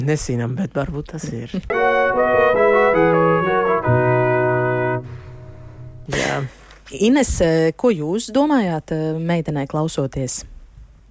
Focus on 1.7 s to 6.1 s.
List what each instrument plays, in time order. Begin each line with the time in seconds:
1.70 tuba A#3, trombone F#4, horn C#5, trumpet F#5
2.13 tuba B3, horn B4, trumpet D#5
2.33 tuba A#3
2.53 tuba G#3, trombone E4, trumpet E5
2.72 trombone F#4
2.92 tuba E3, trombone G#4, trumpet F#5
3.12 trumpet C#5
3.40 tuba F#3, trombone F#4, horn A#4
3.66 trombone E4
3.82 tuba B2, trombone D#4, horn F#4, trumpet B4